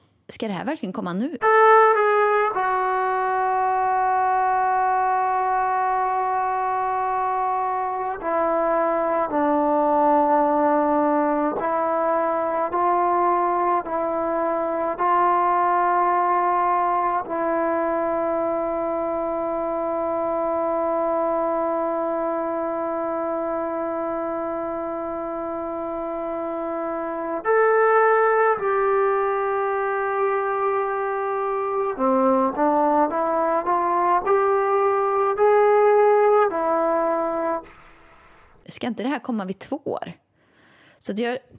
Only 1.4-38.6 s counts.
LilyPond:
\new Staff \with { instrumentName = "trombone" } { \time 4/4 \tempo 4 = 53 a'8 gis'8 fis'2.~ | fis'2 e'4 d'4~ | d'4 e'4 f'4 e'4 | f'2 e'2~ |
e'1~ | e'2. a'4 | g'2. c'8 d'8 | e'8 f'8 g'4 gis'4 e'4 | }